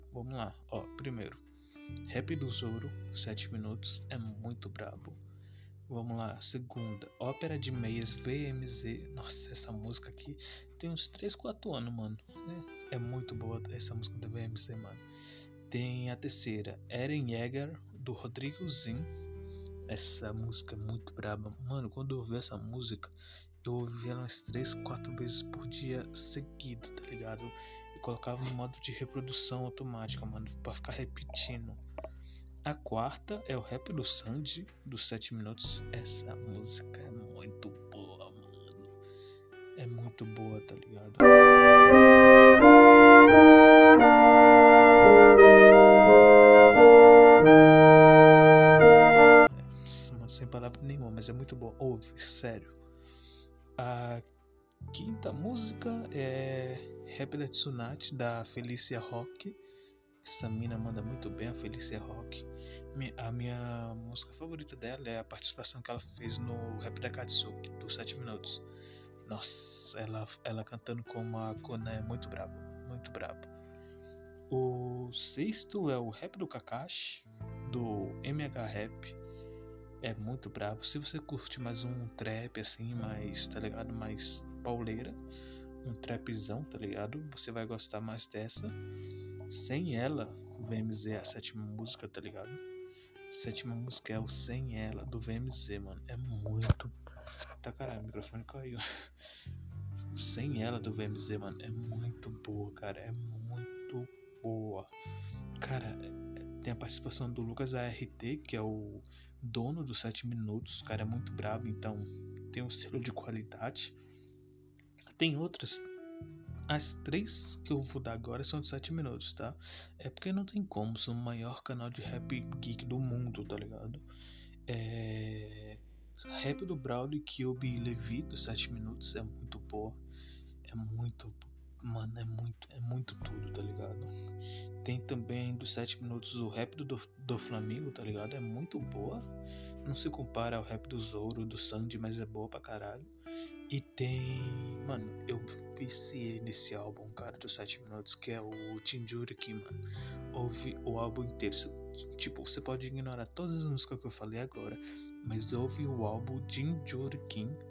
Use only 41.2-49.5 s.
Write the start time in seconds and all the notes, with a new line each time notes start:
41.20 B3 G4 D5
41.88 C4 C5 D#5
42.59 D4 F4 A#4 F5
43.27 D#4 G5
43.95 A#3 D4 F5
45.03 G#3
45.34 G3 D#4 D#5
45.72 F5
46.04 G#3 C5
46.73 A#3 D4 A#4
47.39 D#3 D#4
47.45 G5
48.79 A#3 F5
49.15 D4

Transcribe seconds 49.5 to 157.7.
É, sem palavra nenhuma, mas é muito boa. Ouve, sério. A quinta música é Rap da Tsunade, da Felicia Rock. Essa mina manda muito bem, a Felicia Rock. A minha música favorita dela é a participação que ela fez no Rap da Katsuki, dos 7 minutos. Nossa, ela, ela cantando como a Kona é muito brabo, muito brabo. O sexto é o Rap do Kakashi, do MH Rap. É muito brabo. Se você curte mais um trap assim, mais, tá ligado? Mais pauleira, um trapzão, tá ligado? Você vai gostar mais dessa. Sem ela, VMZ é a sétima música, tá ligado? Sétima música é o Sem Ela, do VMZ, mano. É muito. Tá caralho, o microfone caiu. Sem Ela, do VMZ, mano. É muito boa, cara. É muito boa. Cara, tem a participação do Lucas ART, que é o dono dos 7 minutos. O cara é muito brabo, então tem um selo de qualidade. Tem outras as três que eu vou dar agora são de 7 minutos, tá? É porque não tem como, sou o maior canal de rap geek do mundo, tá ligado? É... Rap do Braulio, Cube e Levi dos 7 minutos é muito boa. É muito. Mano, é muito, é muito tudo, tá ligado? Tem também dos 7 minutos o rap do, do Flamengo, tá ligado? É muito boa. Não se compara ao rap do Zoro, do Sandy, mas é boa pra caralho. E tem. Mano, eu viciei nesse álbum, cara, dos 7 minutos, que é o Jinjuriki, mano. Ouve o álbum inteiro. Tipo, você pode ignorar todas as músicas que eu falei agora, mas ouve o álbum Jinjuriki